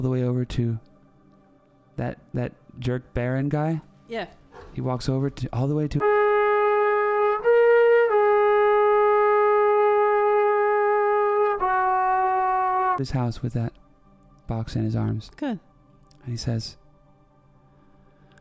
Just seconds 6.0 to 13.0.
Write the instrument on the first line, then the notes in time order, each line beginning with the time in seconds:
trombone
6.00 G#4
7.43 A#4
8.09 G#4
11.59 F#4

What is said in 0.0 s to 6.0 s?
the way over to that that jerk Baron guy. yeah. He walks over to all the way to